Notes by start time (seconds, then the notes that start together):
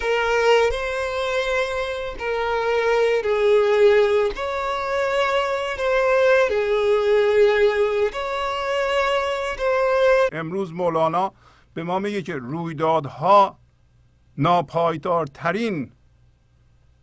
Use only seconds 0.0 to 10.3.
0.00 A#4
0.70 C5
2.18 A#4
3.22 G#4
4.35 C#5
5.77 C5
6.49 G#4
8.12 C#5
9.58 C5